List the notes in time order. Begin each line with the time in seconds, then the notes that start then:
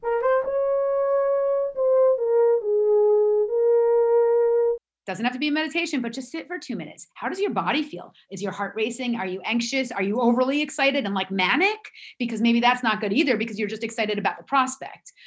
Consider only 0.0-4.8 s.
0.02 A#4
0.21 C5
0.44 C#5
1.75 C5
2.18 A#4
2.61 G#4
3.48 A#4